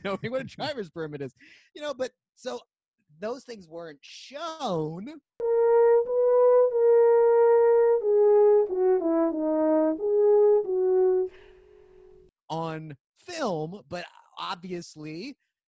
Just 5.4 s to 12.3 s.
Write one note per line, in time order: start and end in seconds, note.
5.40 6.05 A#4
6.06 6.71 B4
6.71 8.01 A#4
8.01 8.66 G#4
8.68 9.00 F#4
9.00 9.31 E4
9.31 9.96 D#4
9.98 10.64 G#4
10.64 11.29 F#4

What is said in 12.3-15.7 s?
on film, but obviously